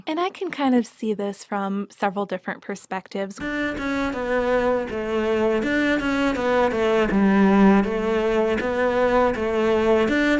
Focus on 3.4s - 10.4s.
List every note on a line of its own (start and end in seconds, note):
3.40 3.76 D4
3.77 4.13 C#4
4.13 4.87 B3
4.90 5.62 A3
5.62 5.99 D4
6.00 6.35 C#4
6.35 6.71 B3
6.71 7.08 A3
7.11 7.84 G3
7.84 8.58 A3
8.60 9.34 B3
9.35 10.08 A3
10.08 10.39 D4